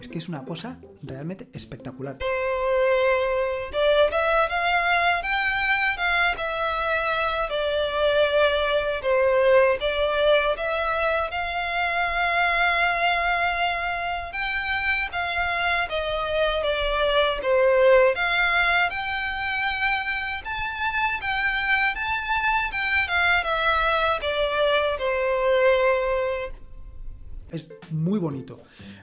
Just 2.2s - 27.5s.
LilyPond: \new Staff \with { instrumentName = "violin" } { \time 4/4 \tempo 4 = 79 c''2 d''8 e''8 f''4 | g''4 f''8 e''4. d''4~ | d''4 c''4 d''4 e''4 | f''1 |
g''4 f''4 dis''4 d''4 | c''4 f''4 g''2 | a''4 g''4 a''4 g''8 f''8 | e''4 d''4 c''2 | }